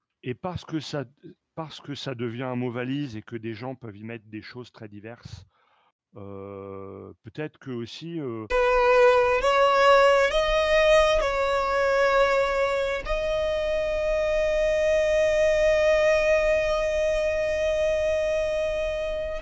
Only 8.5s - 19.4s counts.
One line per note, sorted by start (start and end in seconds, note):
8.50 9.41 B4
9.41 10.30 C#5
10.30 11.20 D#5
11.20 13.02 C#5
13.05 19.41 D#5